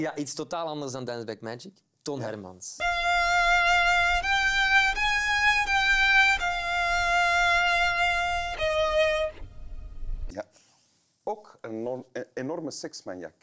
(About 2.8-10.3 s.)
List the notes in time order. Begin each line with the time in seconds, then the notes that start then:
2.80 F5
4.22 G5
4.95 G#5
5.66 G5
6.39 F5
8.58 D#5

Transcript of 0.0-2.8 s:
Ja, iets totaal anders dan Dance Back Magic. Toon Hermans.